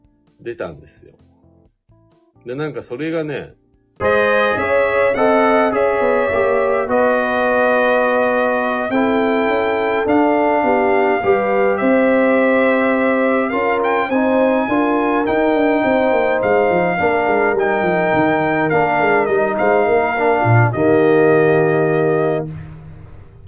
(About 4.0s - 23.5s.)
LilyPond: <<
  \new Staff \with { instrumentName = "trumpet" } { \time 4/4 \tempo 4 = 104 dis''4 e''4 fis''4 e''4~ | e''4 dis''2.~ | dis''8 g''2 f''4.~ | f''4. e''2~ e''8~ |
e''8 f''8 g''8 gis''2 g''8~ | g''4. f''2 g''8~ | g''4. f''4 dis''8 f''4~ | f''4 dis''2. | }
  \new Staff \with { instrumentName = "horn" } { \time 4/4 c''4 cis''4 dis''4 cis''4~ | cis''4 b'2.~ | b'8 a'2. g'8~ | g'8 b'4 c''2~ c''8~ |
c''8 ais'4 c''4 ais'4.~ | ais'8 c''2 ais'4.~ | ais'2. c''8 ais'8~ | ais'8 f'8 g'2. | }
  \new Staff \with { instrumentName = "trombone" } { \time 4/4 gis'2 a'4 gis'4 | g'4 fis'2.~ | fis'8 e'2 d'4.~ | d'8 g'2.~ g'8~ |
g'8 f'4 dis'4 f'4 dis'8~ | dis'2~ dis'8 d'4 dis'8~ | dis'4. d'4 dis'4. | d'4 ais2. | }
  \new Staff \with { instrumentName = "tuba" } { \time 4/4 gis4 cis'4 c'4 cis'8 b8 | ais4 b2.~ | b8 c'4 cis'4 d'4 b8~ | b8 g4 c'2~ c'8~ |
c'8 cis'4 c'4 d'4 dis'8 | d'8 c'8 ais8 gis8 f8 ais8 gis8 g8 | f8 dis4 ais8 gis8 g8 gis8 ais8~ | ais8 ais,8 dis2. | }
>>